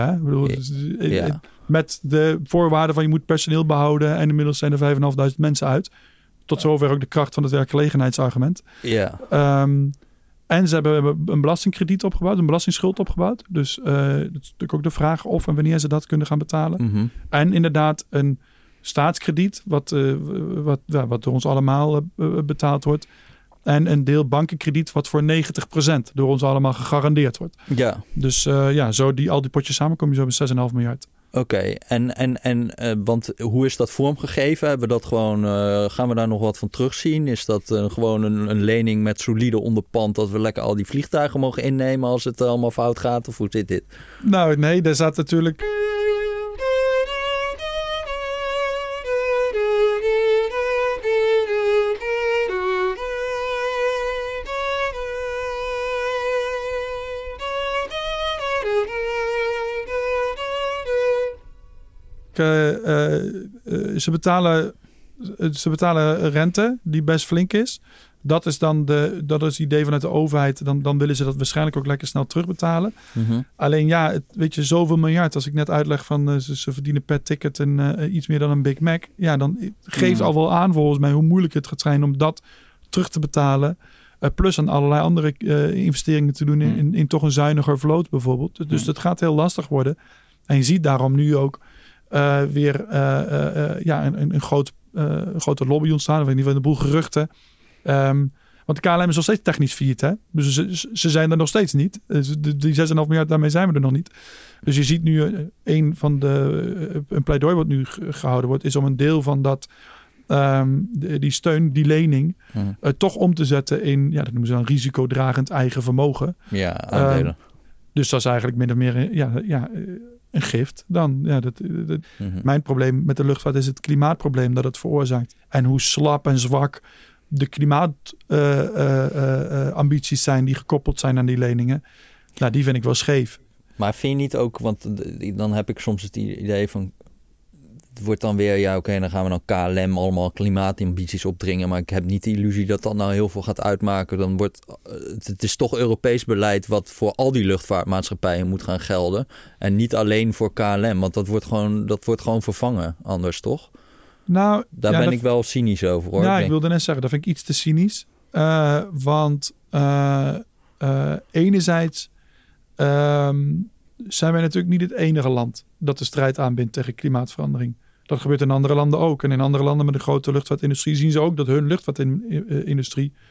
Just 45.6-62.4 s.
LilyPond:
\new Staff \with { instrumentName = "violin" } { \time 4/4 \tempo 4 = 122 gis'2 c''4 cis''4 | dis''4 cis''2 b'4 | gis'4 a'4 b'4 a'4 | gis'4 ais'4 fis'4 b'4~ |
b'2 cis''4 b'4~ | b'1 | cis''4 dis''4 cis''8 gis'8 ais'4~ | ais'4 b'4 cis''4 b'4 | }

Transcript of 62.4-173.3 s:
ze, betalen, ze betalen rente, die best flink is. Dat is dan de, dat is het idee vanuit de overheid. Dan, dan willen ze dat waarschijnlijk ook lekker snel terugbetalen. Mhm. Alleen ja, het, weet je, zoveel miljard. Als ik net uitleg van eh, ze, ze verdienen per ticket een, eh, iets meer dan een Big Mac. Ja, dan geeft Mm. al wel aan volgens mij hoe moeilijk het gaat zijn om dat terug te betalen. Eh, plus aan allerlei andere investeringen te doen in, Mm. in, in toch een zuiniger vloot bijvoorbeeld. Dus, dat gaat heel lastig worden. En je ziet daarom nu ook weer ja, een, een, groot, grote lobby ontstaan. Of in ieder geval een boel geruchten. Ehm, want de KLM is nog steeds technisch failliet. Hè? Dus ze, zijn er nog steeds niet. De- die 6,5 miljard, daarmee zijn we er nog niet. Dus je ziet nu eh, een van de... eh, een pleidooi wat nu ge- gehouden wordt... is om een deel van dat... ehm, die steun, die lening... Eh, toch om te zetten in... Ja, dat noemen ze dan risicodragend eigen vermogen. Ja, aandelen. Dus dat is eigenlijk min of meer eh, ja, ja, eh, een gift. Dan, ja, dat, dat, Mhm. mijn probleem met de luchtvaart is het klimaatprobleem dat het veroorzaakt. En hoe slap en zwak de klimaatambities zijn die gekoppeld zijn aan die leningen. Nou, die vind ik wel scheef. Maar vind je niet ook, want dan heb ik soms het idee van. Het wordt dan weer, ja, oké, dan gaan we dan KLM allemaal klimaatambities opdringen. Maar ik heb niet de illusie dat dat nou heel veel gaat uitmaken. Dan wordt eh, het is toch Europees beleid wat voor al die luchtvaartmaatschappijen moet gaan gelden. En niet alleen voor KLM, want dat wordt gewoon, dat wordt gewoon vervangen anders, toch? Nou, Daar ja, ben dat- ik wel cynisch over hoor. Ja, Ik ik wilde net zeggen, dat vind ik iets te cynisch. Eh, want eh, eh, enerzijds ehm, zijn wij natuurlijk niet het enige land dat de strijd aanbindt tegen klimaatverandering. Dat gebeurt in andere landen ook. En in andere landen met een grote luchtvaartindustrie zien ze ook dat hun luchtvaartindustrie